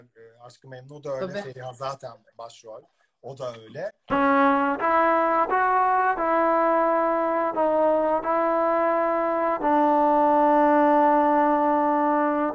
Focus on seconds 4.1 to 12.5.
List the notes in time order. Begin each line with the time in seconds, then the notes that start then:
4.10 C#4
4.79 E4
5.49 F#4
6.17 E4
7.54 D#4
8.23 E4
9.60 D4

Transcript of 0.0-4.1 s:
E, Aşkı Memnu da öyle. Tabii. Feriha zaten başrol. O da öyle.